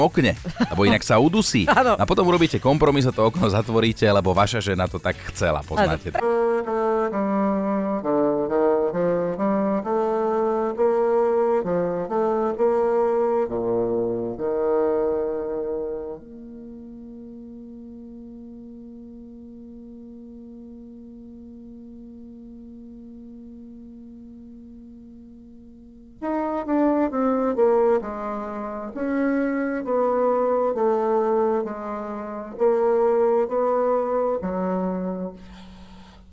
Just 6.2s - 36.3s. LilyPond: \new Staff \with { instrumentName = "bassoon" } { \time 4/4 \tempo 4 = 66 ais8 a8 g4 d8 dis8 f8 g8 | a4 ais4 f8 a8 ais4 | ais,4 dis2 ais4~ | ais1~ |
ais1~ | ais2 dis'8 d'8 c'8 ais8 | gis4 cis'4 b4 a4 | gis4 ais4 b4 fis4 | }